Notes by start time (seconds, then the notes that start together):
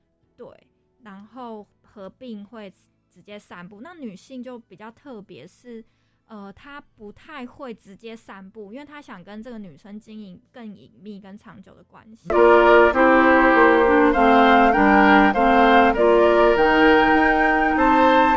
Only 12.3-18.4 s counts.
12.30 A#3 F4 A#4 D5
12.92 C4 E4 G4 C5
13.54 A#3
13.85 D4
14.11 A3 C4 C5 F5
14.72 G3 D4 A#4 G5
15.33 A3 C4 C5 F5
15.93 A#3 F4 A#4 D5
16.55 D#3 D#4 G5
17.13 D#4
17.76 C4 C5 A5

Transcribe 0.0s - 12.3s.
对，然后合并会直接散布。那女性就比较特别是。呃，他不太会直接散步，因为他想跟这个女生经营更隐秘、跟长久的关系。